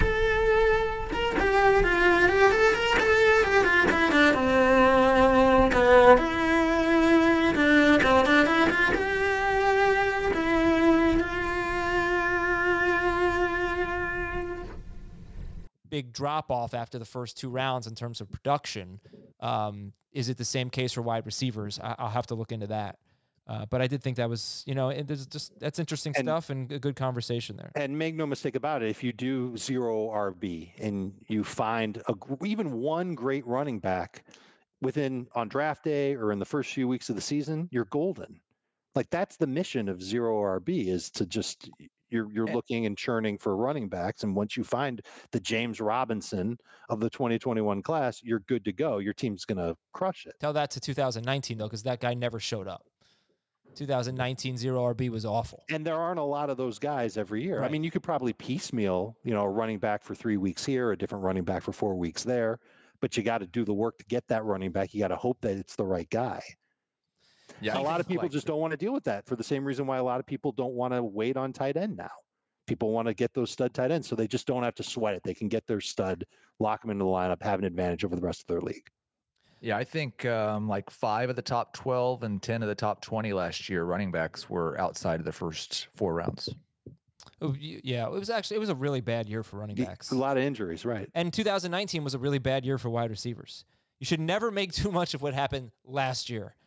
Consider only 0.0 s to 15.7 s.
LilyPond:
\new Staff \with { instrumentName = "cello" } { \time 4/4 \tempo 4 = 131 a'2~ a'8 ais'8 g'4 | f'4 g'8 a'8 ais'8 a'4 g'8 | f'8 e'8 d'8 c'2~ c'8~ | c'8 b4 e'2~ e'8~ |
e'8 d'4 c'8 d'8 e'8 f'8 g'8~ | g'2~ g'8 e'4.~ | e'8 f'2.~ f'8~ | f'1 | }